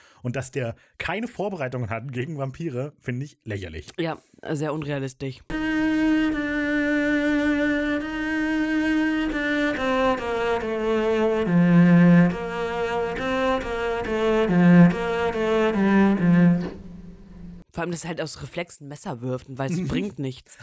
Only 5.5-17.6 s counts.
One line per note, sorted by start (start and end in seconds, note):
5.50 6.32 D#4
6.32 8.01 D4
8.01 9.29 D#4
9.32 9.75 D4
9.77 10.18 C4
10.18 10.61 A#3
10.61 11.46 A3
11.46 12.30 F3
12.30 13.16 A#3
13.18 13.61 C4
13.62 14.04 A#3
14.06 14.48 A3
14.48 14.91 F3
14.91 15.33 A#3
15.33 15.74 A3
15.74 16.16 G3
16.20 16.63 F3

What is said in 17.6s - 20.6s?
Vor allem, dass er halt aus Reflexen Messer wirft weiß, es bringt nichts.